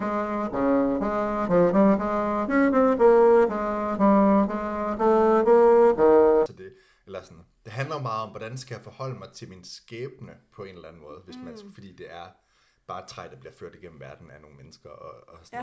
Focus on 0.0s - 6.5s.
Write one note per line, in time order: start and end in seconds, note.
0.00 0.49 G#3
0.52 1.00 C#3
1.00 1.48 G#3
1.48 1.72 F3
1.72 1.97 G3
1.97 2.47 G#3
2.47 2.71 C#4
2.71 2.96 C4
2.98 3.48 A#3
3.48 3.97 G#3
3.97 4.47 G3
4.47 4.96 G#3
4.98 5.44 A3
5.44 5.94 A#3
5.96 6.46 D#3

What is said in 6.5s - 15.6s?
Så det, eller sådan, det handler meget om, hvordan skal jeg forholde mig til min skæbne på en eller anden måde, hvis mm. man, fordi det er bare et træ, der bliver ført igennem verden af nogle mennesker og, og sådan ja.